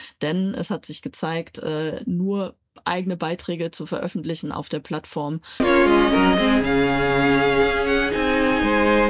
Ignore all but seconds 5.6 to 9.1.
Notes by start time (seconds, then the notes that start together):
5.60 A#3 C#4 F4 C#5
5.85 G#3 D#5
6.11 F#3 A#4
6.37 G#3 C4 G#4
6.60 C#3 C#4 F5
7.62 C#4
7.85 F#5
8.11 C4 D#4 G#5
8.62 G#3 C5